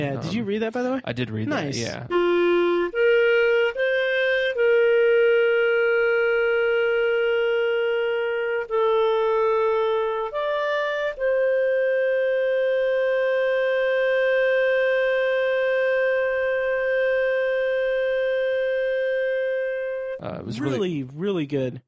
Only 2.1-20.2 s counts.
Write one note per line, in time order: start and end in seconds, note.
2.10 2.90 F4
2.92 3.74 A#4
3.74 4.55 C5
4.55 8.66 A#4
8.68 10.31 A4
10.31 11.13 D5
11.16 20.19 C5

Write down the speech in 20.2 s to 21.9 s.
Yeah, uh, it was really, really, really good.